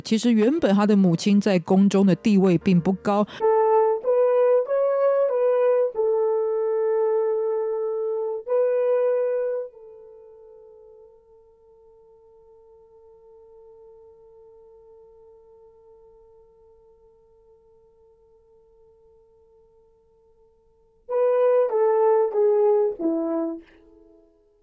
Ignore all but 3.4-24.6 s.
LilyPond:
\new Staff \with { instrumentName = "horn" } { \time 4/4 \tempo 4 = 95 a'4 b'4 cis''4 b'4 | a'1 | b'2 a'2~ | a'1~ |
a'1~ | a'1~ | a'1 | b'4 a'4 gis'4 e'4 | }